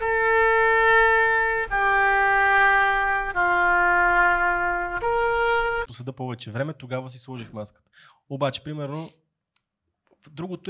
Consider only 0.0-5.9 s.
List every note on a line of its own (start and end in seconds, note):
0.00 1.67 A4
1.70 3.34 G4
3.34 5.00 F4
5.01 5.84 A#4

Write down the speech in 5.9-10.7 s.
поседа повече време, тогава си сложих маската. Обаче, примерно, другото